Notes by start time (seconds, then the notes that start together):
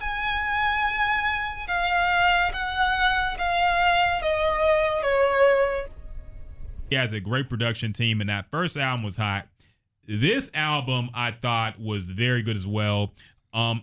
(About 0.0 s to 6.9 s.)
0.00 G#5
1.67 F5
2.52 F#5
3.38 F5
4.21 D#5
5.02 C#5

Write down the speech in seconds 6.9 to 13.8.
has a great production team, and that first album was hot. This album I thought was very good as well. Um,